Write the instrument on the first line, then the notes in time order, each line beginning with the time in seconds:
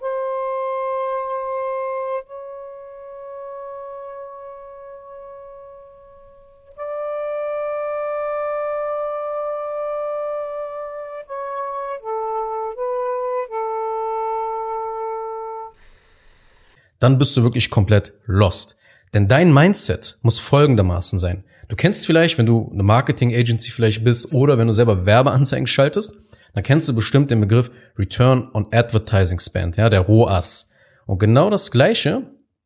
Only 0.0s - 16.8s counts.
saxophone
0.00 C5
2.24 C#5
6.76 D5
11.26 C#5
12.00 A4
12.74 B4
13.48 A4